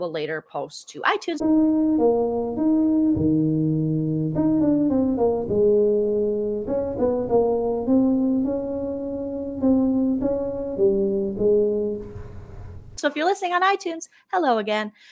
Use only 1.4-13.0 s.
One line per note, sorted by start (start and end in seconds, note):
1.40 1.98 D#4
1.98 2.57 A#3
2.57 3.15 D#4
3.15 4.33 D#3
4.35 4.60 D#4
4.60 4.89 D4
4.89 5.17 C4
5.17 5.46 A#3
5.48 6.66 G#3
6.67 6.96 C#4
6.98 7.27 B3
7.29 7.86 A#3
7.86 8.44 C4
8.44 9.61 C#4
9.61 10.20 C4
10.21 10.77 C#4
10.77 11.36 G3
11.38 11.96 G#3